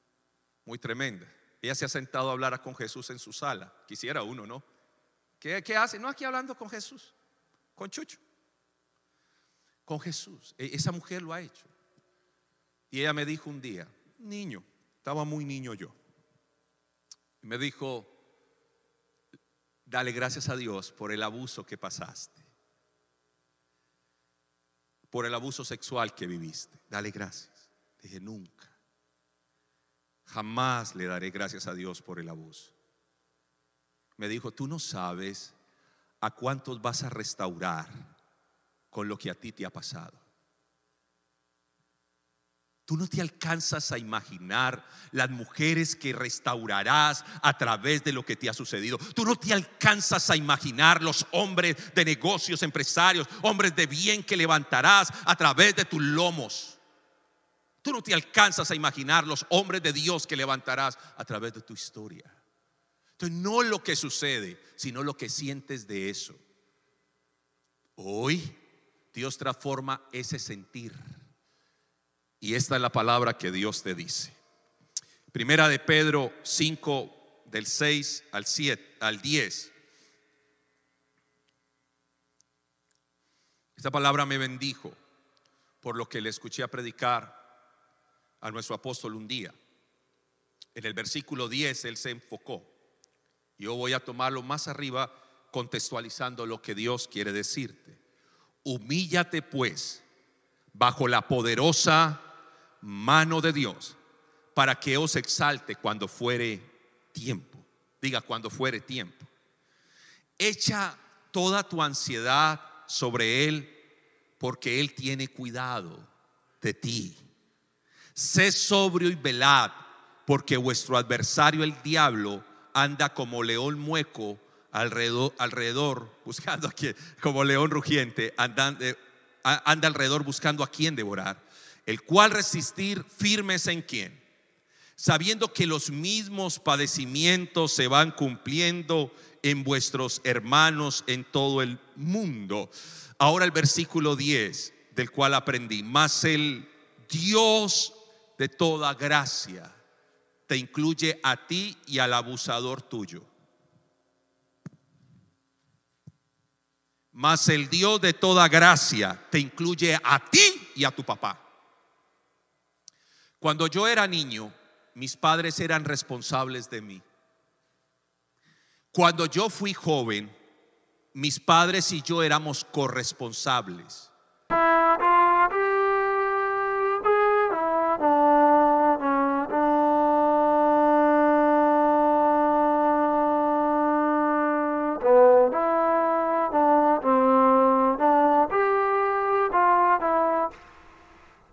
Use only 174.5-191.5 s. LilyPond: \new Staff \with { instrumentName = "trombone" } { \time 4/4 \tempo 4 = 120 e'4 f'4 g'2~ | g'4 gis'4 e'4 d'4~ | d'4 cis'4 d'2~ | d'1~ |
d'1~ | d'4 b4 e'2 | d'4 c'2 d'4 | g'2 f'4 e'4 | }